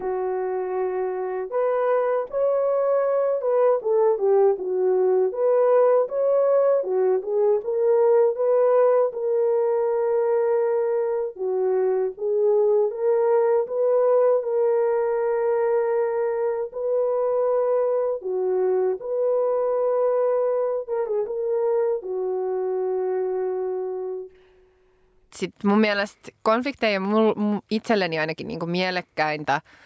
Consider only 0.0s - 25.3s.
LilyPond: \new Staff \with { instrumentName = "horn" } { \time 4/4 \tempo 4 = 79 fis'2 b'4 cis''4~ | cis''8 b'8 a'8 g'8 fis'4 b'4 | cis''4 fis'8 gis'8 ais'4 b'4 | ais'2. fis'4 |
gis'4 ais'4 b'4 ais'4~ | ais'2 b'2 | fis'4 b'2~ b'8 ais'16 gis'16 | ais'4 fis'2. | }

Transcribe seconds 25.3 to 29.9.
sit mun mielestä konflikteja on mul, itselleni ainakin niinku mielekkäintä